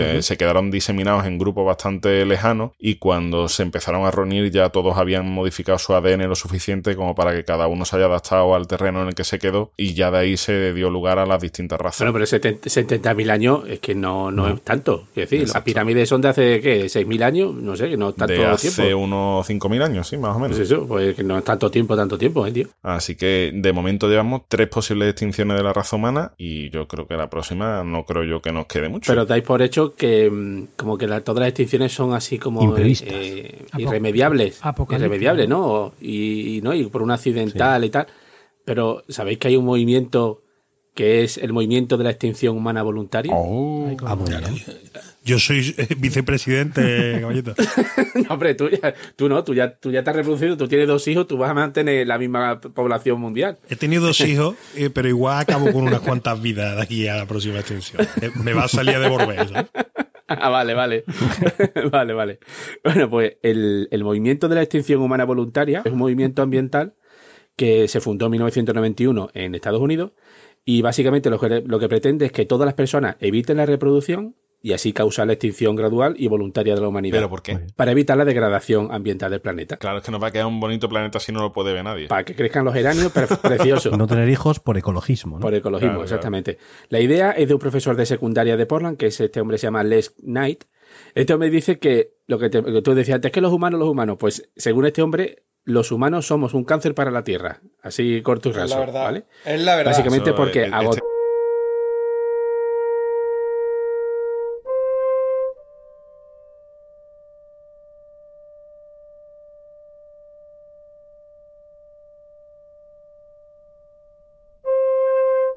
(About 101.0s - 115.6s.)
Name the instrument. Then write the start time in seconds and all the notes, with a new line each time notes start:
horn
101.00 A#4
104.65 C5
105.56 D5
114.64 C5